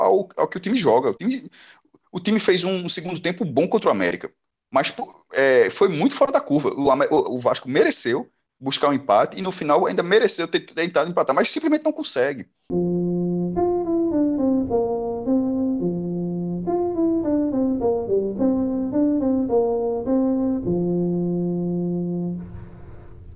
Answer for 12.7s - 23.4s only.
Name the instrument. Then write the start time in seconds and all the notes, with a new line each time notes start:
tuba
12.70 F3
13.56 F4
13.84 E4
14.11 D4
14.37 C4
14.70 A#3
15.25 C4
15.80 F3
16.67 F4
16.95 E4
17.23 D4
17.51 C4
17.80 A#3
18.07 G3
18.38 C4
18.92 D4
19.20 C4
19.48 A#3
20.05 C4
20.65 F3